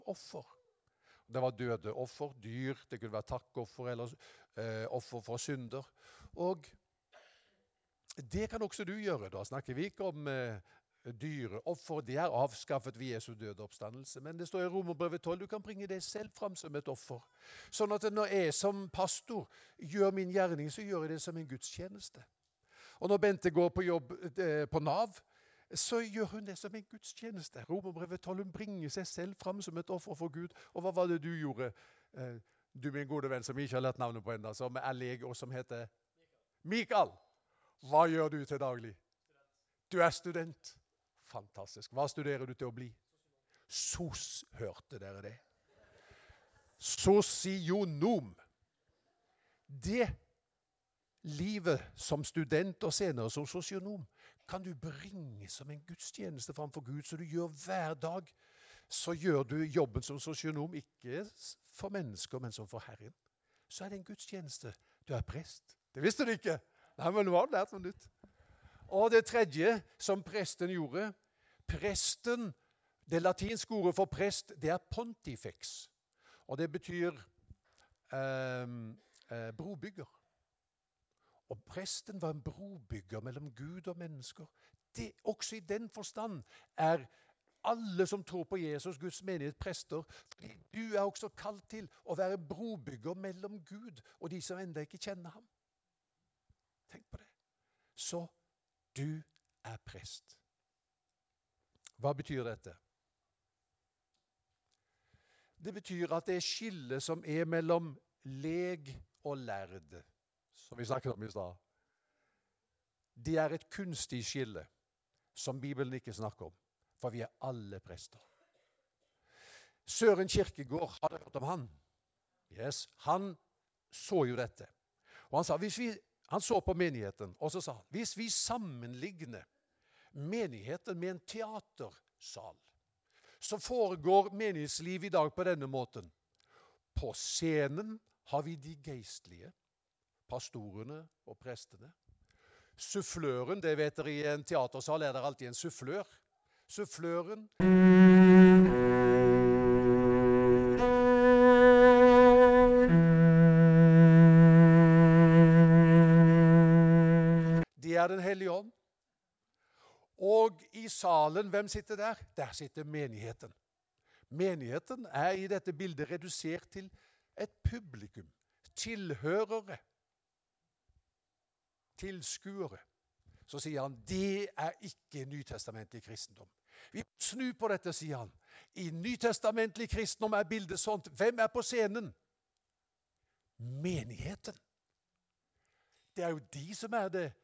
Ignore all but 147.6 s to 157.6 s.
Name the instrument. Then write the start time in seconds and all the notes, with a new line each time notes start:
cello
147.60 F#3
148.68 B2
150.77 B3
152.88 E3